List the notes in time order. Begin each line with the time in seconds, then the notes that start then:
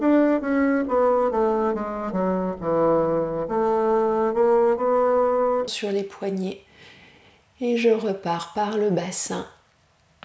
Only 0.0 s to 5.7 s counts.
0.00 D4
0.40 C#4
0.88 B3
1.31 A3
1.74 G#3
2.11 F#3
2.60 E3
3.48 A3
4.33 A#3
4.77 B3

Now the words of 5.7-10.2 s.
sur les poignets. Et je repars par le bassin,